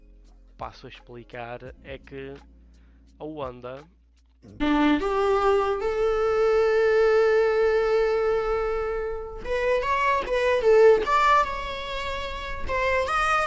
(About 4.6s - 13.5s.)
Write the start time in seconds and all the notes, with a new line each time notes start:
4.60 D4
5.00 G4
5.80 A4
9.44 B4
9.82 C#5
10.27 B4
10.61 A4
11.05 D5
11.43 C#5
12.68 C5
13.07 D#5